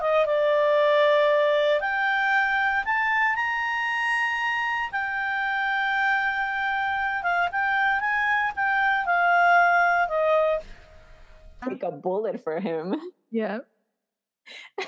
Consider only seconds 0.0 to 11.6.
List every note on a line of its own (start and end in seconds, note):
0.00 0.25 D#5
0.25 1.80 D5
1.80 2.84 G5
2.84 3.35 A5
3.35 4.90 A#5
4.91 7.22 G5
7.22 7.48 F5
7.51 8.00 G5
8.00 8.51 G#5
8.55 9.05 G5
9.05 10.08 F5
10.08 10.59 D#5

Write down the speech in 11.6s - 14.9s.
take a bullet for him. Yeah.